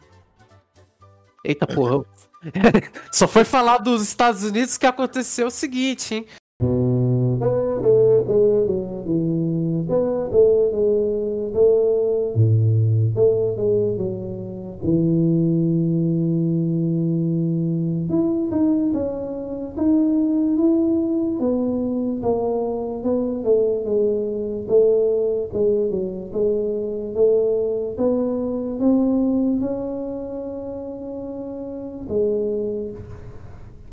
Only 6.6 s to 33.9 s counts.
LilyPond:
\new Staff \with { instrumentName = "tuba" } { \time 4/4 \tempo 4 = 73 b,4 b8 a8 gis8 fis8 e4 | b8 a8 gis4 a4 a,4 | a8 gis8 fis4 e2~ | e2 e'8 dis'8 cis'4 |
dis'4 e'4 b4 ais4 | b8 a8 gis4 a4 gis8 fis8 | gis4 a4 b4 c'4 | cis'2. gis4 | }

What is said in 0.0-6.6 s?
Eita porra. Só foi falar dos Estados Unidos que aconteceu o seguinte, hein?